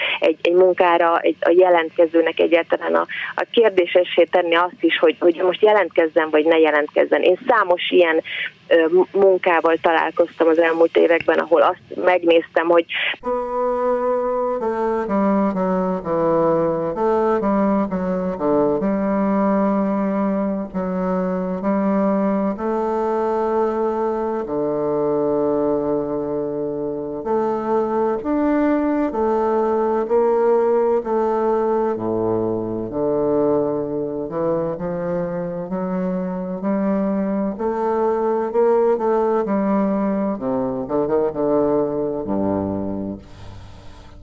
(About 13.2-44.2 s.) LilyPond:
\new Staff \with { instrumentName = "bassoon" } { \time 4/4 \tempo 4 = 64 b4. a8 g8 fis8 e4 | a8 g8 fis8 d8 g2 | fis4 g4 a2 | d2. a4 |
d'4 a4 ais4 a4 | a,4 d4. e8 f4 | fis4 g4 a4 ais8 a8 | g4 c8 d16 dis16 d4 g,4 | }